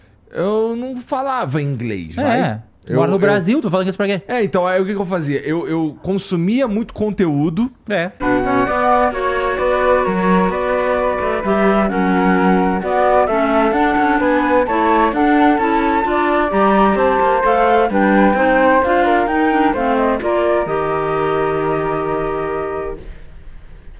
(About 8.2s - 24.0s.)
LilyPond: <<
  \new Staff \with { instrumentName = "flute" } { \time 4/4 \tempo 4 = 130 fis''2 cis''4 d''4 | cis''4 d''2 e''4 | fis''2 d''4 e''4 | fis''4 gis''4 a''4 fis''4 |
a''2 ais''4 a''4 | f''4 g''2 f''4 | g''4 f''8 dis''8 d''4 dis''4~ | dis''1 | }
  \new Staff \with { instrumentName = "flute" } { \time 4/4 b'8 cis''8 d''4 cis''4 b'4 | ais'4 b'2. | ais'2 fis'4 a'4~ | a'4 b'4 cis''4 a'4~ |
a'4 d''2 c''4~ | c''4 b'4 c''4. ais'8~ | ais'4 c''4 ais'2~ | ais'1 | }
  \new Staff \with { instrumentName = "clarinet" } { \time 4/4 d'8 cis'8 b4 fis'2~ | fis'2. g'4 | cis'2 b4 cis'4 | d'2 e'4 d'4 |
e'4 f'4 g'2 | a'4 d'4 dis'4 f'4 | dis'8 d'8 c'4 f'4 g'4~ | g'1 | }
  \new Staff \with { instrumentName = "cello" } { \time 4/4 b,4 b4 ais4 b4 | fis4 b4. a8 g4 | fis2 b4 a4 | d'8 cis'8 b4 a4 d'4 |
cis'4 d'4 g4 c'8 ais8 | a4 g4 c'4 d'4 | dis'4 a4 ais4 dis4~ | dis1 | }
>>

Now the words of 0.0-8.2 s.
eu não falava inglês, vai. É, tu Eu- mora no eu- Brasil, tu fala inglês pra quê? É, então, aí o que, que eu fazia? Eu, eu consumia muito conteúdo É.